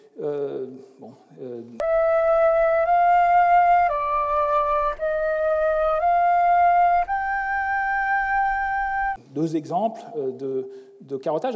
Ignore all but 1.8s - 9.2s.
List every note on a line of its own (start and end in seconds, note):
1.80 2.85 E5
2.85 3.89 F5
3.89 4.94 D5
4.98 5.99 D#5
5.99 7.04 F5
7.06 9.16 G5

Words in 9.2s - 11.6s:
deux exemples euh, de, de, carottage.